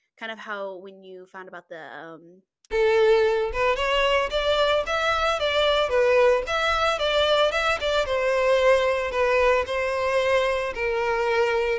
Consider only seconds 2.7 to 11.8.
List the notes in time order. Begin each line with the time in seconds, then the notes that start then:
2.71 A4
3.52 B4
3.76 C#5
4.30 D5
4.86 E5
5.39 D5
5.89 B4
6.46 E5
6.99 D5
7.51 E5
7.80 D5
8.05 C5
9.11 B4
9.66 C5
10.74 A#4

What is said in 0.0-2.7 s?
kind of how when you found about the um